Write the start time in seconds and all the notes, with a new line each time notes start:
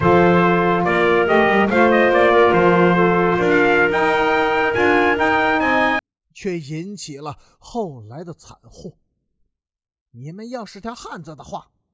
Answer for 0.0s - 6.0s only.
0.00 F3 F4 A4 C5
0.84 A#3 A#4 D5
1.26 A3 G4 D#5
1.47 G3
1.69 A3 F4 C5 F5
1.91 D#5
2.10 A#3 D5
2.32 A#4
2.53 F3 C5
2.95 A4
3.37 D4 A#4
3.49 F5
3.89 D#4 G5
4.74 D4 F4 G#5
5.15 D#4 G5
5.59 C4 D#5 G#5